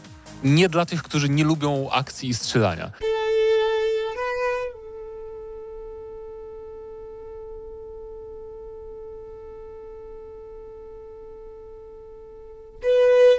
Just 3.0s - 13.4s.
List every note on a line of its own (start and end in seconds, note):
3.01 4.15 A4
4.15 4.73 B4
4.73 12.80 A4
12.82 13.38 B4